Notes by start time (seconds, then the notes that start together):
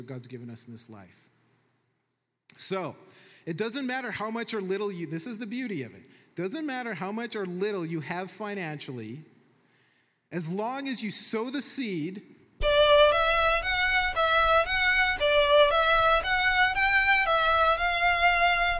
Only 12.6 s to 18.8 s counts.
12.62 D5
13.11 E5
13.62 F#5
14.15 E5
14.65 F#5
15.20 D5
15.70 E5
16.23 F#5
16.74 G5
17.26 E5
17.77 F5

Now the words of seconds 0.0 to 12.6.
God's given us in this life. So, it doesn't matter how much or little you, this is the beauty of it. Doesn't matter how much or little you have financially, as long as you sow the seed,